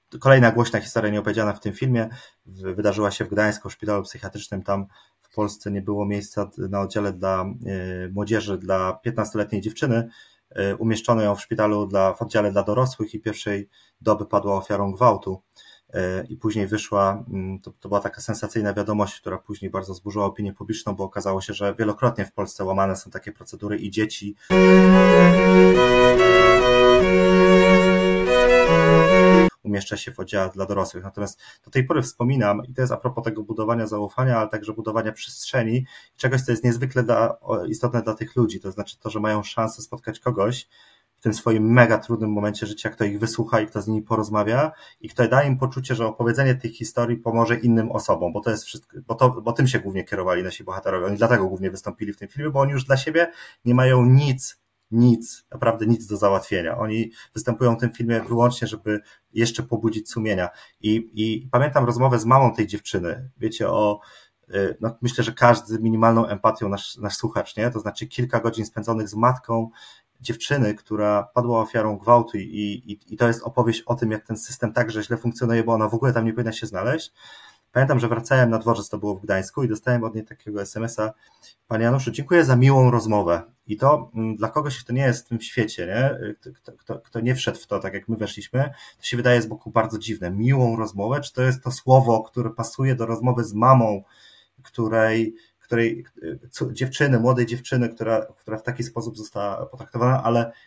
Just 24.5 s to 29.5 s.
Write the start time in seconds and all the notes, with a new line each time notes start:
24.50 F#3 F#4 A#4 C#5
24.91 G#4 B4
25.12 F3
25.34 F#3 F#4 A#4
25.73 B2 B4 D#5
26.16 A#2 C#5 E5
26.58 B2 B4 D#5
26.99 F#3 A#4 C#5
28.24 B3 B4 D#5
28.49 E5
28.66 E3 G#4 C#5
29.07 F#3 F#4 A#4
29.31 E4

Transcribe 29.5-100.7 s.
umieszcza się w oddziale dla dorosłych. Natomiast do tej pory wspominam, i to jest a propos tego budowania zaufania, ale także budowania przestrzeni, czegoś, co jest niezwykle dla, istotne dla tych ludzi, to znaczy to, że mają szansę spotkać kogoś, tym swoim mega trudnym momencie życia, kto ich wysłucha i kto z nimi porozmawia i kto da im poczucie, że opowiedzenie tych historii pomoże innym osobom, bo to jest wszystko, bo, to, bo tym się głównie kierowali nasi bohaterowie. Oni dlatego głównie wystąpili w tym filmie, bo oni już dla siebie nie mają nic, nic, naprawdę nic do załatwienia. Oni występują w tym filmie wyłącznie, żeby jeszcze pobudzić sumienia. I, i pamiętam rozmowę z mamą tej dziewczyny, wiecie, o, y, no, myślę, że każdy minimalną empatią nasz, nasz słuchacz, nie? To znaczy kilka godzin spędzonych z matką, dziewczyny, która padła ofiarą gwałtu i, i, i to jest opowieść o tym, jak ten system także źle funkcjonuje, bo ona w ogóle tam nie powinna się znaleźć. Pamiętam, że wracałem na dworzec, to było w Gdańsku i dostałem od niej takiego SMS-a Panie Januszu, dziękuję za miłą rozmowę. I to mm, dla kogoś, kto nie jest w tym świecie, nie? Kto, kto, kto nie wszedł w to, tak jak my weszliśmy, to się wydaje z boku bardzo dziwne. Miłą rozmowę, czy to jest to słowo, które pasuje do rozmowy z mamą, której której dziewczyny, młodej dziewczyny, która, która w taki sposób została potraktowana, ale